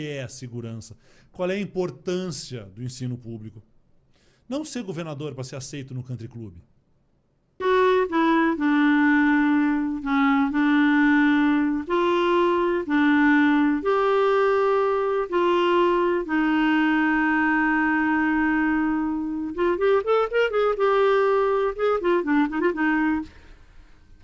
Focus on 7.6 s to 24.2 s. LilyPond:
\new Staff \with { instrumentName = "clarinet" } { \time 4/4 \tempo 4 = 123 fis'4 e'4 d'2~ | d'4 cis'4 d'2~ | d'8. f'2 d'4~ d'16~ | d'8. g'2. f'16~ |
f'4.~ f'16 dis'2~ dis'16~ | dis'1~ | dis'8 f'8 g'8 a'8 ais'8 gis'8 g'4~ | g'4 gis'8 f'8 d'8 dis'16 f'16 dis'4 | }